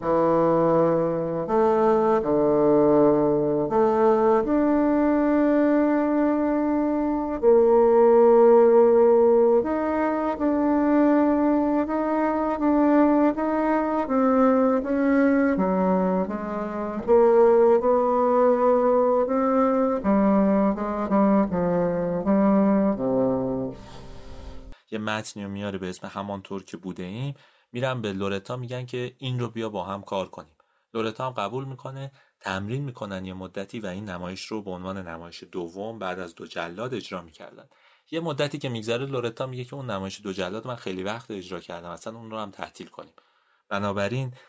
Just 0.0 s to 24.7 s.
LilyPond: \new Staff \with { instrumentName = "bassoon" } { \time 4/4 \tempo 4 = 81 e2 a4 d4~ | d4 a4 d'2~ | d'2 ais2~ | ais4 dis'4 d'2 |
dis'4 d'4 dis'4 c'4 | cis'4 fis4 gis4 ais4 | b2 c'4 g4 | gis8 g8 f4 g4 c4 | }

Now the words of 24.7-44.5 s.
یه متنی رو میاره به اسم همانطور که بوده ایم. میرن به لورتا میگن که این رو بیا با هم کار کنیم. لورتا هم قبول می‌کنه تمرین می‌کنن یه مدتی و این نمایش رو به عنوان نمایش دوم بعد از دو جلاد اجرا می‌کردن. یه مدتی که میگذره لورتا میگه که اون نمایش دو جلاد من خیلی وقت اجرا کردم اصلا اون رو هم تعطیل کنیم. بنابراین